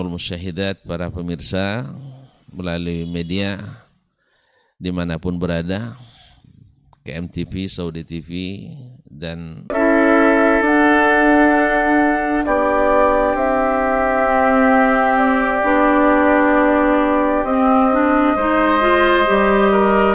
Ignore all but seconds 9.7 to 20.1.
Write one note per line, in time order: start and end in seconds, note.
9.70 10.61 C#4
9.70 10.65 E4
9.70 12.45 A4
9.70 10.62 E5
10.61 12.42 D4
10.61 14.25 D4
10.61 12.44 F#5
12.44 13.34 B3
12.44 18.35 G4
12.44 13.35 D5
13.34 15.61 C4
13.34 15.17 E5
14.25 15.61 C4
15.17 17.44 D5
15.63 17.43 B3
15.63 17.45 D4
17.43 18.34 C4
17.43 17.91 C4
17.43 20.14 D#5
17.91 18.37 D4
18.35 19.26 G#3
18.35 18.79 D#4
18.35 19.71 C5
18.79 19.25 F4
19.25 20.14 G3
19.25 20.14 G4
19.71 20.14 A#4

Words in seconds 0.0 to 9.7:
wal musyahidat para pemirsa melalui media di mana pun berada KMTV, Saudi TV dan